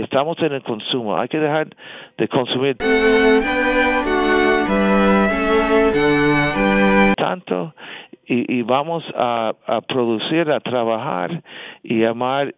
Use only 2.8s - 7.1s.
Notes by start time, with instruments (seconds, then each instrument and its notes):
2.80 cello A3, viola C4, violin A4 F#5
3.40 cello B3, viola D4, violin B4 G5
4.03 cello A3, violin F#4 F#5
4.65 cello G3, violin B4 E5
5.29 cello A3, viola C#4, violin A4
5.93 cello D3, viola D4, violin F#5
6.53 cello G3, violin B4 G5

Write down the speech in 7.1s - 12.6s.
tanto y, y vamos a, a, producir, a trabajar y amar